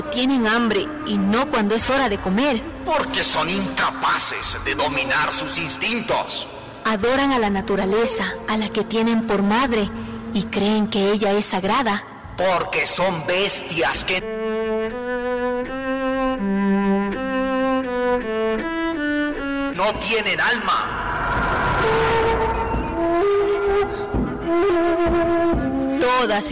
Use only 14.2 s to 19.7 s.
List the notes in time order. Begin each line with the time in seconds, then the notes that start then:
14.20 A3
14.91 B3
15.68 C4
16.38 G3
17.14 C4
17.84 B3
18.22 A3
18.61 E4
18.95 D4
19.38 C#4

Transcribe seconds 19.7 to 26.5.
no tienen alma. Todas